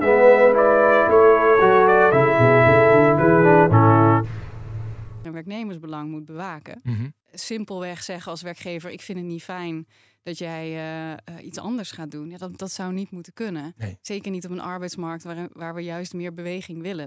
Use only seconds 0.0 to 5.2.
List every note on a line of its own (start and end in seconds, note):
0.00 1.06 G#3
0.00 0.53 B3
0.00 1.07 B4
0.00 0.53 E5
0.53 1.58 E4
0.53 1.09 D5
1.07 1.60 A3
1.07 2.37 A4
1.07 1.87 C#5
1.60 2.12 F#3
1.60 2.12 F#4
1.87 2.11 D5
2.11 2.38 C#3
2.11 3.43 E4
2.11 3.17 E5
2.37 2.65 B2
2.37 2.63 G#4
2.65 2.91 C#3
2.65 3.17 A4
2.91 3.18 D3
3.17 3.69 E3
3.17 3.71 G#4
3.17 3.70 B4
3.43 3.69 D4
3.69 4.22 A2
3.69 4.23 C#4
3.69 4.25 E4
3.69 4.24 A4